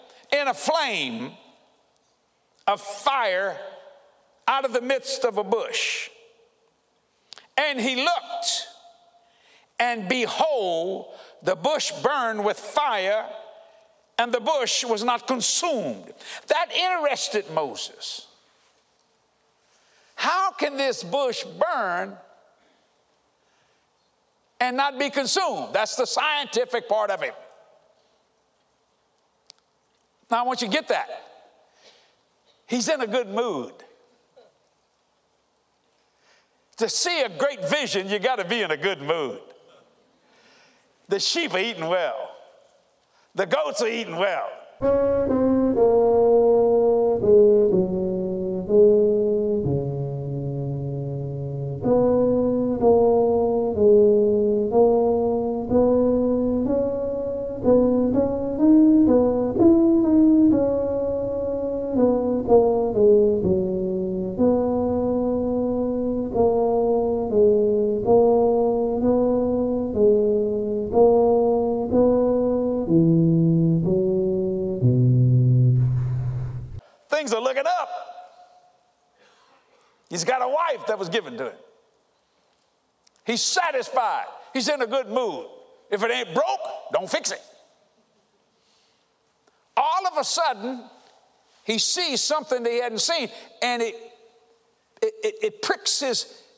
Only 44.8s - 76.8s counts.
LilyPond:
\new Staff \with { instrumentName = "tuba" } { \time 4/4 \tempo 4 = 62 cis'8 c'8 ais4. gis8 fis4 | gis4 cis2~ cis16 b8.~ | b16 ais4 gis4 ais4 b8.~ | b16 cis'4 b8 cis'8 dis'8 b8 e'8 dis'16~ |
dis'16 cis'4. b8 ais8 gis8 fis8.~ | fis16 b2 ais4 gis8. | ais4 b4 gis4 ais4 | b4 e4 fis4 b,4 | }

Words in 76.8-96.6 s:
things are looking up. He's got a wife that was given to him. He's satisfied. He's in a good mood. If it ain't broke, don't fix it. All of a sudden, he sees something that he hadn't seen, and it it, it, it pricks his